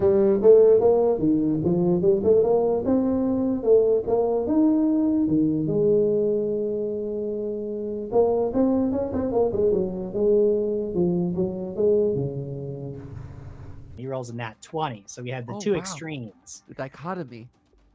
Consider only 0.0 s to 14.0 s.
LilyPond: \new Staff \with { instrumentName = "tuba" } { \time 4/4 \tempo 4 = 148 g4 a4 ais4 dis4 | f4 g8 a8 ais4 c'4~ | c'4 a4 ais4 dis'4~ | dis'4 dis4 gis2~ |
gis1 | ais4 c'4 cis'8 c'8 ais8 gis8 | fis4 gis2 f4 | fis4 gis4 cis2 | }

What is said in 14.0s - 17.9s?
He rolls a nat 20. So we had the Oh, two wow. extremes. The dichotomy.